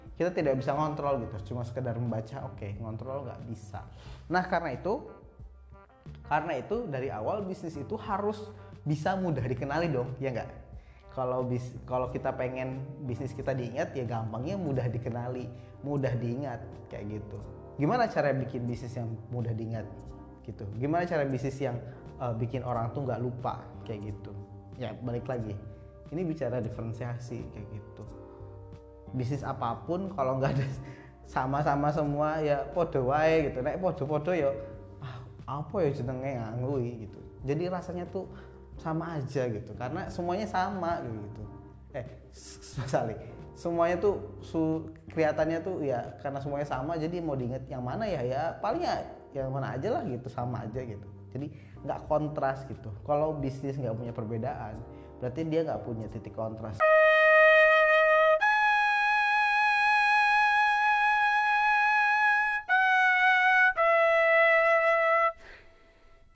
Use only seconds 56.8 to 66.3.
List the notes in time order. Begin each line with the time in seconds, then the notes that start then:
56.80 D#5
58.40 G#5
62.68 F#5
63.76 E5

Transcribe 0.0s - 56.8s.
kita tidak bisa ngontrol gitu cuma sekedar membaca oke okay, ngontrol nggak bisa. Nah karena itu karena itu dari awal bisnis itu harus bisa mudah dikenali dong ya nggak? Kalau bis kalau kita pengen bisnis kita diingat ya gampangnya mudah dikenali mudah diingat kayak gitu. Gimana cara bikin bisnis yang mudah diingat gitu? Gimana cara bisnis yang uh, bikin orang tuh nggak lupa kayak gitu? Ya balik lagi ini bicara diferensiasi kayak gitu. Bisnis apa pun kalau nggak ada sama-sama semua ya podo wae gitu. Naik podo-podo ya ah, apa ya jenenge ngangui gitu. Jadi rasanya tuh sama aja gitu karena semuanya sama gitu. Eh sorry. Semuanya tuh su, kelihatannya tuh ya karena semuanya sama jadi mau diinget yang mana ya ya paling ya yang mana aja lah gitu sama aja gitu. Jadi nggak kontras gitu. Kalau bisnis nggak punya perbedaan berarti dia nggak punya titik kontras.